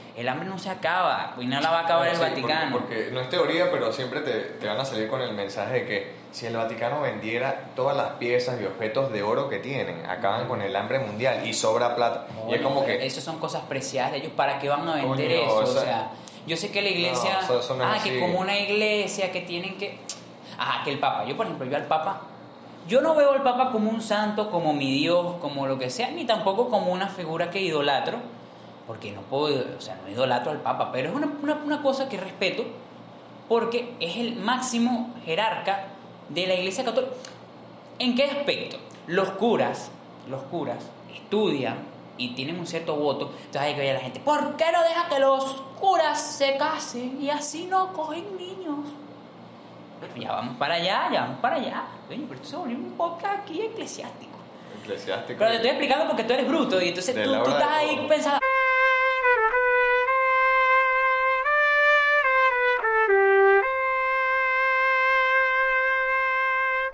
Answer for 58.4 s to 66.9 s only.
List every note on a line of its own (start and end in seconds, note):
58.41 59.22 C5
59.22 59.36 B4
59.36 59.50 A4
59.52 60.06 B4
60.06 61.44 C5
61.44 62.23 D5
62.23 62.50 C5
62.50 62.78 B4
62.82 63.08 A4
63.08 63.61 G4
63.61 66.92 C5